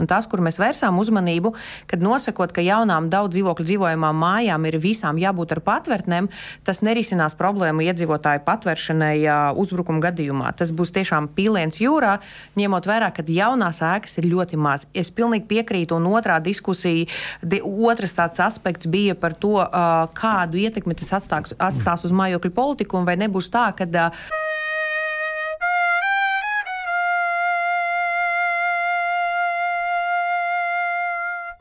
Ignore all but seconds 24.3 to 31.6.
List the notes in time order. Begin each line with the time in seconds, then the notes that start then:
24.30 D#5
25.60 F5
26.01 G5
26.42 G#5
26.65 F#5
26.86 F5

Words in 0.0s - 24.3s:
Un tas, kur mēs vērsām uzmanību, kad nosakot, ka jaunām daudz dzīvokļu dzīvojamām mājām ir visām jābūt ar patvērtnēm, tas nerisinās problēmu iedzīvotāju patvēršanai uzbrukuma gadījumā. Tas būs tiešām pīliens jūrā, ņemot vērā, ka jaunās ēkas ir ļoti maz. Es pilnīgi piekrītu, un otrā diskusija, di, otrs tāds aspekts bija par par to, kādu ietekmi tas atstās, atstās uz mājokļu politiku, un vai nebūs tā, ka